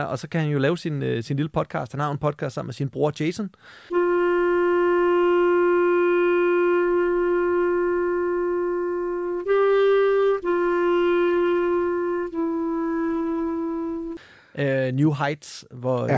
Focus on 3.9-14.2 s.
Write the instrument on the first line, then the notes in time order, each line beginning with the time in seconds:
clarinet
3.90 F4
9.46 G4
10.42 F4
12.30 E4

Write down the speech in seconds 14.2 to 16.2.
øh, New Heights, hvor Ja.